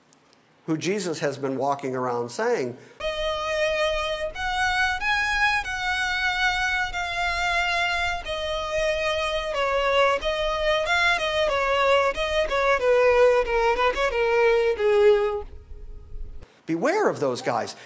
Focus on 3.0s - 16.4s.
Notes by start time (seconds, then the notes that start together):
3.00 D#5
4.34 F#5
5.00 G#5
5.64 F#5
6.92 F5
8.25 D#5
9.53 C#5
10.21 D#5
10.86 F5
11.18 D#5
11.48 C#5
12.14 D#5
12.49 C#5
12.79 B4
13.45 A#4
13.76 B4
13.94 C#5
14.10 A#4
14.77 G#4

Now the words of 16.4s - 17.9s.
Beware of those guys.